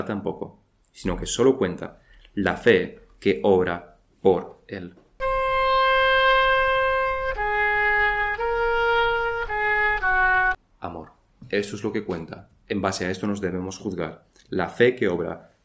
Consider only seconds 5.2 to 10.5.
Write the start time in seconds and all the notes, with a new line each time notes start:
5.20 C5
7.35 G#4
8.38 A#4
9.48 G#4
10.01 F#4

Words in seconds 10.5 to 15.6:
amor. Esto es lo que cuenta. En base a esto nos debemos juzgar. La fe que obra